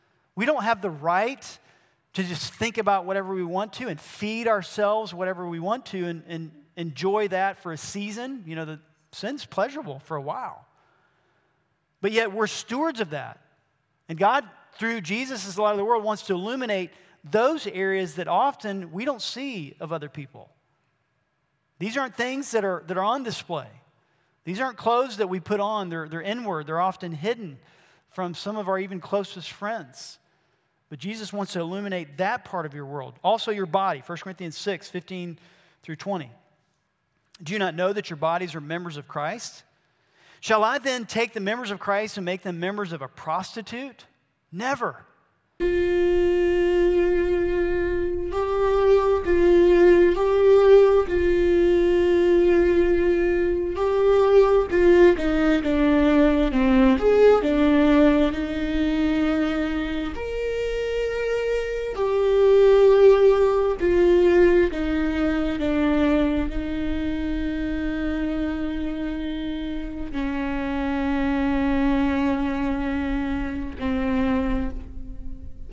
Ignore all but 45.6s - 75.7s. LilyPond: \new Staff \with { instrumentName = "viola" } { \time 4/4 \tempo 4 = 66 f'2. g'4 | f'4 g'4 f'2~ | f'4 g'4 f'8 dis'8 d'4 | c'8 gis'8 d'4 dis'2 |
ais'2 g'2 | f'4 dis'4 d'4 dis'4~ | dis'2. cis'4~ | cis'2. c'4 | }